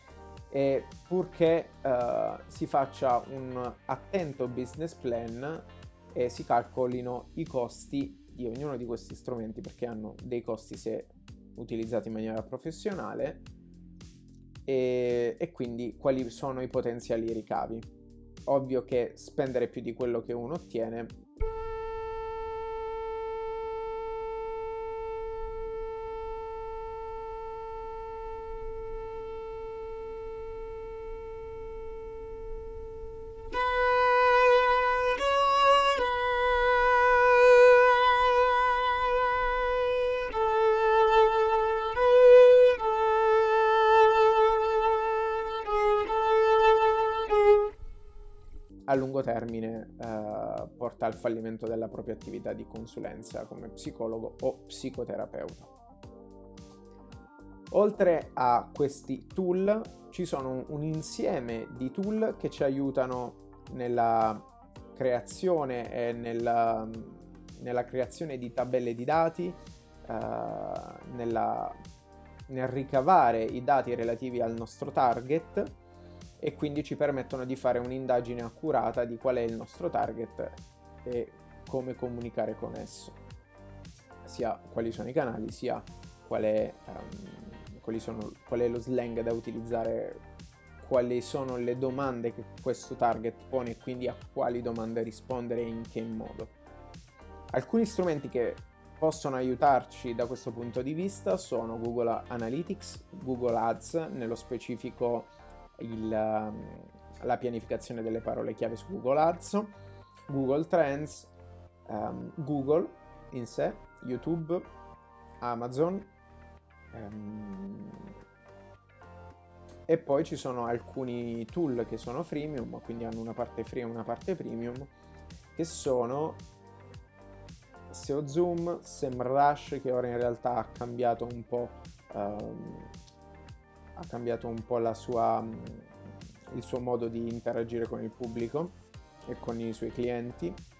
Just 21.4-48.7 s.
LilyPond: \new Staff \with { instrumentName = "violin" } { \time 4/4 \tempo 4 = 73 a'1~ | a'1~ | a'1~ | a'2~ a'8. b'4~ b'16~ |
b'8. cis''4 b'2~ b'16~ | b'2. a'4~ | a'4 b'4 a'2~ | a'4. gis'8 a'4. gis'8 | }